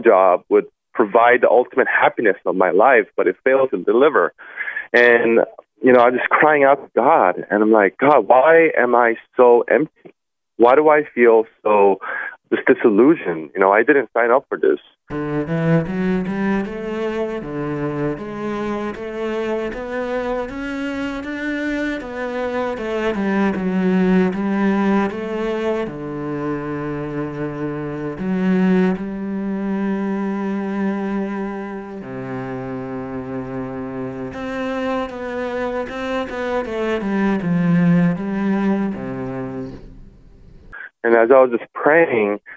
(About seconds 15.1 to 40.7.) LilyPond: \new Staff \with { instrumentName = "cello" } { \time 4/4 \tempo 4 = 78 d8 e8 fis8 g8 a4 d4 | gis4 a4 b4 cis'4 | d'4 b4 a8 g8 fis4 | g4 a4 d2~ |
d4 fis4 g2~ | g2 c2~ | c4 c'4 b4 c'8 b8 | a8 g8 f4 g4 c4 | }